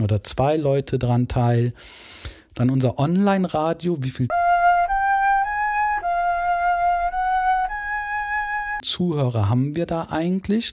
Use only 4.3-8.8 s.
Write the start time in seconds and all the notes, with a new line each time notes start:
4.30 F5
4.88 G5
5.43 G#5
6.02 F5
7.10 F#5
7.68 G#5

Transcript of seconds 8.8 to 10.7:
Zuhörer haben wir da eigentlich?